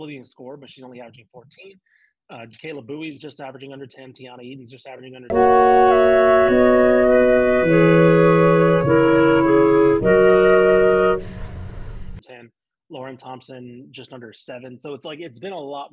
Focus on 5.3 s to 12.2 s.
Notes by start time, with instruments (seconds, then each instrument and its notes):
5.30 tuba A#3, clarinet F#4 C#5, flute F#5
5.90 flute E5
6.49 tuba B3, flute D#5
7.06 clarinet B4
7.62 tuba E3, clarinet G#4, flute C#5
8.83 tuba C#3, clarinet E4 A#4
9.44 clarinet G#4
10.00 tuba F#3, clarinet F#4 A#4, flute D#5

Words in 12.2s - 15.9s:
10. Lauren Thompson just under seven. So it's like it's been a lot